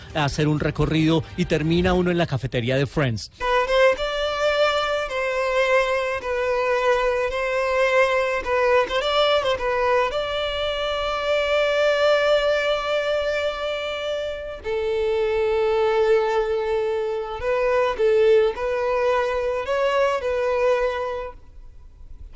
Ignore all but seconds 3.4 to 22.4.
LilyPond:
\new Staff \with { instrumentName = "violin" } { \time 4/4 \tempo 4 = 107 b'8 c''8 d''2 c''4~ | c''4 b'2 c''4~ | c''4 b'8. c''16 d''8. c''16 b'4 | d''1~ |
d''1 | a'1~ | a'4 b'4 a'4 b'4~ | b'4 cis''4 b'2 | }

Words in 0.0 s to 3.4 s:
hacer un recorrido y termina uno en la cafetería de Friends.